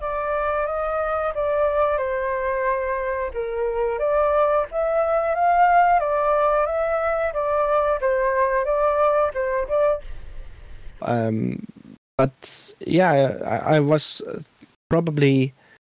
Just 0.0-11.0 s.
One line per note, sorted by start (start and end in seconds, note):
0.00 0.66 D5
0.66 1.33 D#5
1.34 1.97 D5
1.97 3.31 C5
3.33 3.98 A#4
3.98 4.65 D5
4.71 5.35 E5
5.35 5.99 F5
5.99 6.66 D5
6.66 7.32 E5
7.33 7.99 D5
8.00 8.64 C5
8.64 9.31 D5
9.34 9.67 C5
9.68 10.01 D5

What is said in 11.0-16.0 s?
Um, but yeah, I, I, was probably